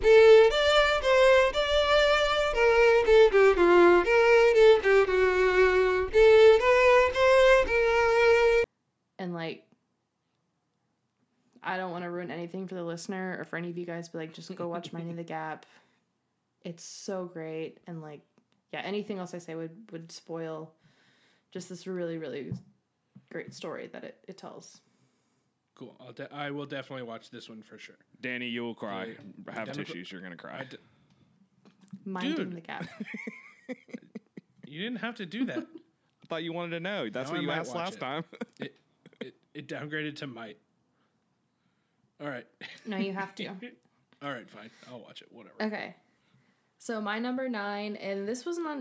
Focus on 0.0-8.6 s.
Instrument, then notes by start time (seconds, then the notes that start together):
violin
0.03 A4
0.50 D5
1.02 C5
1.53 D5
2.53 A#4
3.06 A4
3.31 G4
3.56 F4
4.04 A#4
4.54 A4
4.83 G4
5.07 F#4
6.13 A4
6.59 B4
7.14 C5
7.66 A#4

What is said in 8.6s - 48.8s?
And like I don't want to ruin anything for the listener or for any of you guys, but like just go watch Minding the Gap. It's so great and like yeah, anything else I say would would spoil just this really really great story that it, it tells Cool. I'll de- I will definitely watch this one for sure. Danny, you will cry. Yeah. Have Democrat- tissues. You're gonna cry. I d- minding Dude. the gap you didn't have to do that. I thought you wanted to know. That's Now what I you asked last it. time. it, it it downgraded to might. All right. no you have to All right, fine. I'll watch it. Whatever. okay so my number nine and this wasn't on